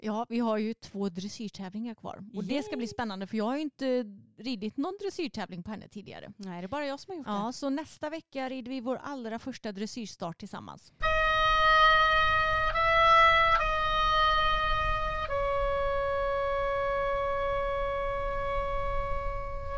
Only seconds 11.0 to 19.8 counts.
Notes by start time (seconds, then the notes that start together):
11.02 D#5
12.73 E5
13.59 D#5
15.29 C#5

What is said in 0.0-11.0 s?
Ja, vi har ju två dressyrtävlingar kvar. Och det ska bli spännande för jag har ju inte ridit någon dressyrtävling på henne tidigare. Nej, det är bara jag som har gjort Ja, det. så nästa vecka rider vi vår allra första dressyrstart tillsammans.